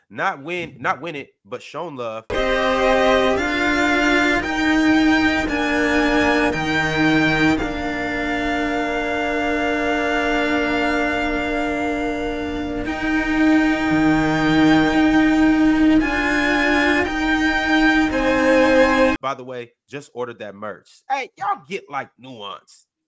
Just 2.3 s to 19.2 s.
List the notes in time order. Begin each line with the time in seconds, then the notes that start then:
2.30 C4 G4 C5 D#5
3.35 D4 F4 A#4 F5
4.38 D#4 G5
5.48 A#3 D4 G#5
6.52 D#3 D#4 G5
7.58 A#3 D4 F5
12.84 D#4 G5
13.90 D#3
14.93 D#4
16.00 D4 F4 G#5
17.04 D#4 G5
18.09 C4 C5 G#5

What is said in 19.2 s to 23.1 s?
By the way, just ordered that merch. Hey, y'all get like nuance.